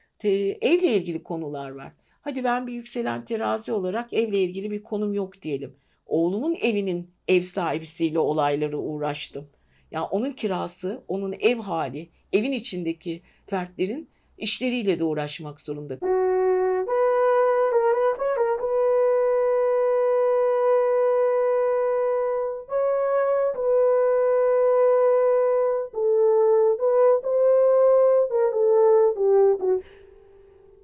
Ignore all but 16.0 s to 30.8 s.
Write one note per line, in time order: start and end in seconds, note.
16.01 16.87 F#4
16.87 17.71 B4
17.71 17.92 A#4
17.92 18.14 B4
18.17 18.37 C#5
18.37 18.58 A#4
18.59 22.68 B4
22.68 23.54 C#5
23.54 25.92 B4
25.93 26.78 A4
26.78 27.21 B4
27.23 28.30 C5
28.30 28.52 A#4
28.52 29.15 A4
29.15 29.59 G4
29.59 29.81 F#4